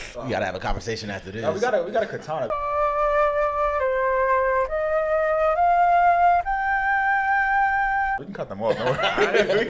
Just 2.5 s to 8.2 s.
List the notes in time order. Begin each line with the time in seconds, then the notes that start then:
2.50 D5
3.80 C5
4.68 D#5
5.55 F5
6.44 G5